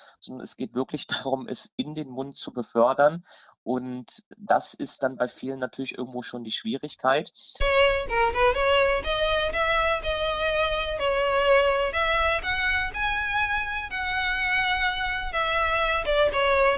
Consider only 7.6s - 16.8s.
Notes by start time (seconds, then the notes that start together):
7.60 C#5
8.08 A#4
8.33 B4
8.54 C#5
9.04 D#5
9.52 E5
10.03 D#5
10.98 C#5
11.92 E5
12.43 F#5
12.94 G#5
13.90 F#5
15.32 E5
16.05 D5
16.32 C#5